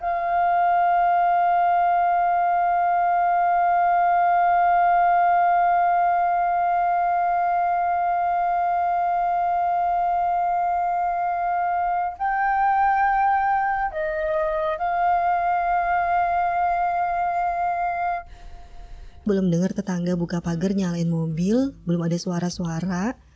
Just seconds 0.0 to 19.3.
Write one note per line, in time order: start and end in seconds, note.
0.00 12.17 F5
12.18 13.91 G5
13.91 14.77 D#5
14.77 18.25 F5